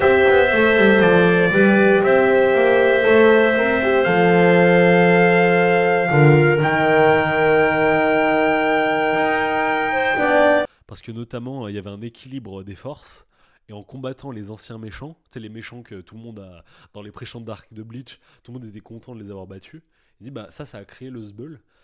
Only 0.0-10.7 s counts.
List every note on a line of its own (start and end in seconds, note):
0.00 0.24 C4
0.00 0.49 G4
0.00 1.49 C5
0.00 1.01 E5
0.29 0.52 B3
0.52 0.76 A3
0.52 1.54 A4
0.76 1.00 G3
1.00 1.50 F3
1.00 2.02 D5
1.51 2.02 G3
1.51 3.02 G4
1.51 2.03 B4
2.03 2.54 C4
2.03 6.10 C5
2.03 4.03 E5
2.54 3.05 A#3
3.02 3.56 A3
3.02 3.53 A4
3.56 4.06 C4
3.56 3.81 A#4
3.82 4.06 G4
4.03 6.10 F3
4.03 6.09 A4
4.03 6.58 F5
6.10 6.60 D3
6.10 6.60 F4
6.10 9.92 A#4
6.60 9.14 D#3
6.60 10.15 D#4
6.60 10.65 G5
9.14 10.15 D#4
9.92 10.17 C5
10.15 10.65 B3
10.15 10.65 D4
10.15 10.65 D5